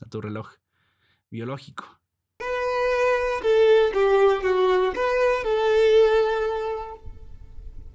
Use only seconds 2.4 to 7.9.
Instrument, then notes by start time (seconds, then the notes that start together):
violin
2.40 B4
3.41 A4
3.93 G4
4.42 F#4
4.95 B4
5.43 A4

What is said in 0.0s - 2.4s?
tu reloj biológico.